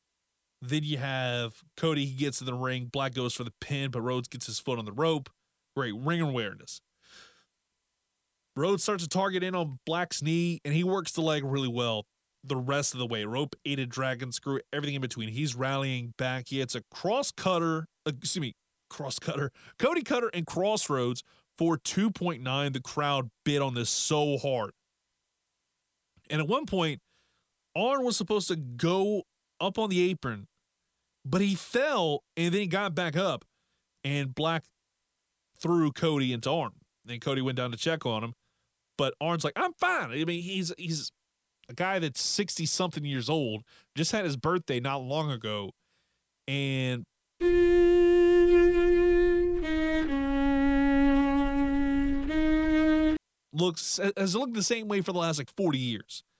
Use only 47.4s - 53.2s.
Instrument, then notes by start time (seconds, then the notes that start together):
viola
47.41 F4
49.62 D#4
50.07 C#4
52.28 D#4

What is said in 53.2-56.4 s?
looks has looked the same way for the last like 40 years.